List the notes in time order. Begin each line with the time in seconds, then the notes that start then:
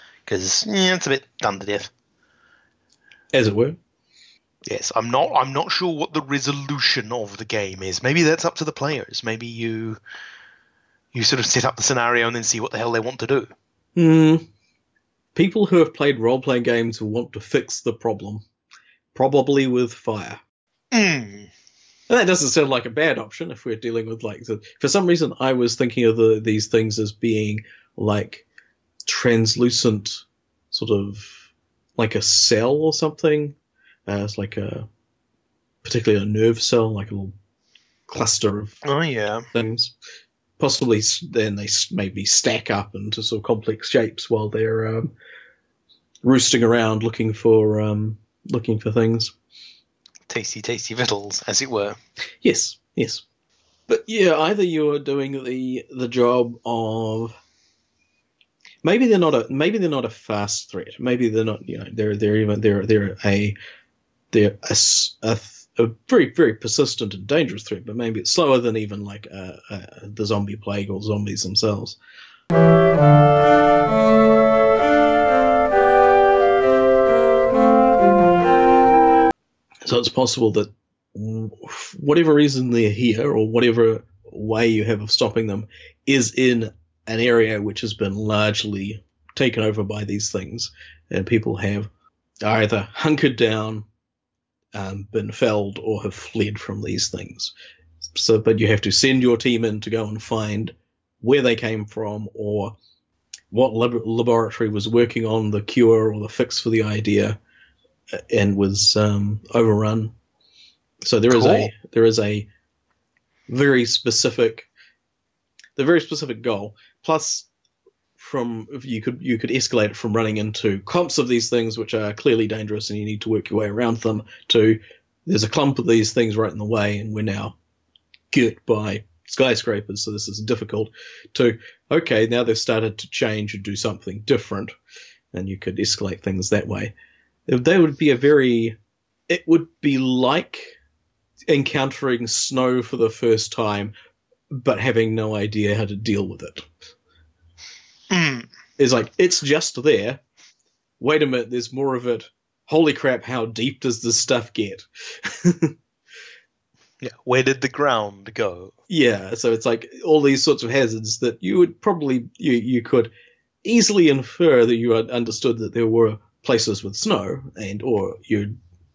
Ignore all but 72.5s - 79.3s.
72.50 E3 G4 C#5 E5
72.94 D3 A4 D5 F5
73.42 D4
73.86 A3 C#5 E5
74.77 D4 D5 F5
75.26 C4
75.70 B3 G4 G5
76.38 F5
76.61 C4 C5 E5
77.07 A#3
77.50 A3 C4 F5
77.98 G3 F4
78.19 F3
78.41 C4 A#4 G5
78.88 E4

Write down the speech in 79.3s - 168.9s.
So it's possible that whatever reason they're here or whatever way you have of stopping them is in an area which has been largely taken over by these things, and people have either hunkered down, um, been felled, or have fled from these things. So, but you have to send your team in to go and find where they came from or what lab- laboratory was working on the cure or the fix for the idea uh, and was um, overrun. So there is Cool. a there is a very specific the very specific goal. Plus, from you could you could escalate it from running into clumps of these things which are clearly dangerous and you need to work your way around them to there's a clump of these things right in the way and we're now girt by skyscrapers so this is difficult to okay now they've started to change and do something different and you could escalate things that way they would be a very it would be like encountering snow for the first time but having no idea how to deal with it Mm. it's like it's just there. Wait a minute, there's more of it. Holy crap! How deep does this stuff get? Yeah. Where did the ground go? yeah, so it's like all these sorts of hazards that you would probably you you could easily infer that you had understood that there were places with snow and or you